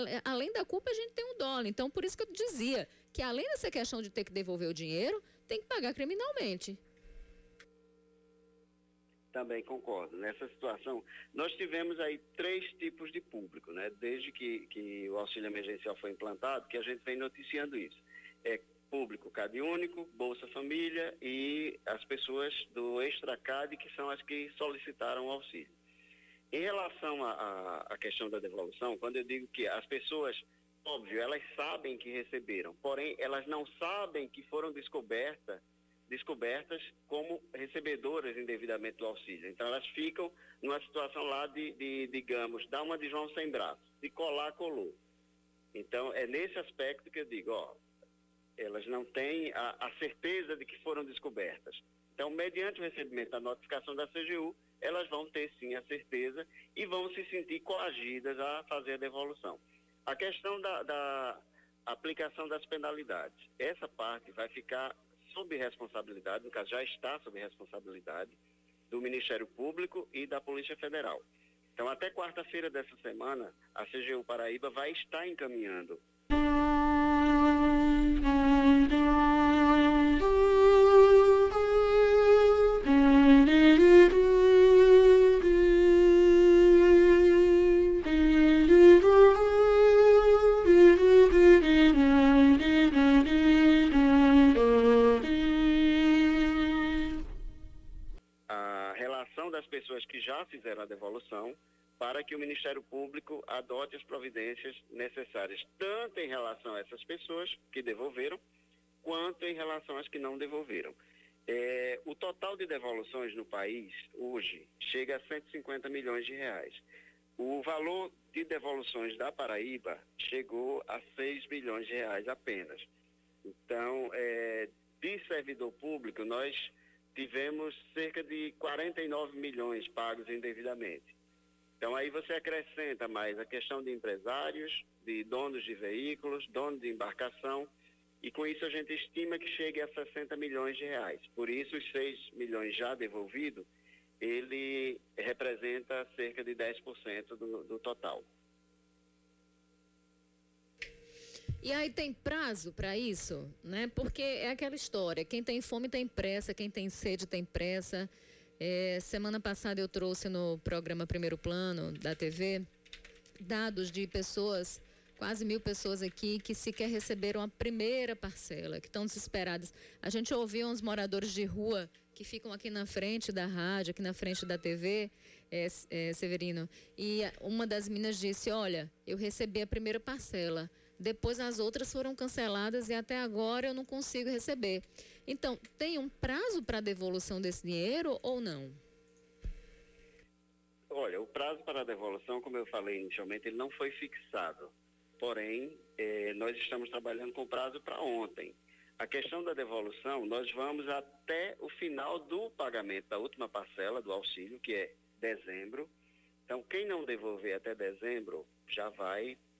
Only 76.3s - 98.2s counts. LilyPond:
\new Staff \with { instrumentName = "viola" } { \time 4/4 \tempo 4 = 92 d'2. cis'4 | d'2 g'2 | gis'2 cis'4 dis'8 f'8 | fis'2 f'2~ |
f'2 dis'4 f'8 g'8 | gis'2 f'8 fis'8 f'8 dis'8 | cis'4 dis'8 cis'8 dis'4 cis'4 | ais4 dis'2. | }